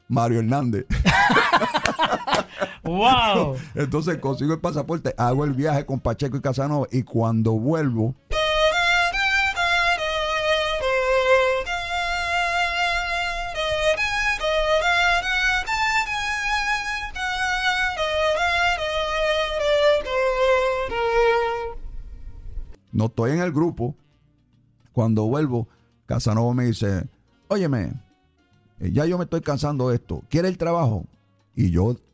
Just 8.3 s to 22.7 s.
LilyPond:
\new Staff \with { instrumentName = "violin" } { \time 4/4 \tempo 4 = 143 dis''4 f''4 g''4 f''4 | dis''2 c''2 | f''1~ | f''8 dis''4 gis''4 dis''4 f''8~ |
f''8 fis''4 a''4 gis''4.~ | gis''4 fis''2 dis''4 | f''4 dis''2 d''4 | c''2 ais'2 | }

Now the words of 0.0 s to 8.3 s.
Mario Hernández. ¡Wow! Entonces consigo el pasaporte, hago el viaje con Pacheco y Casanova y cuando vuelvo,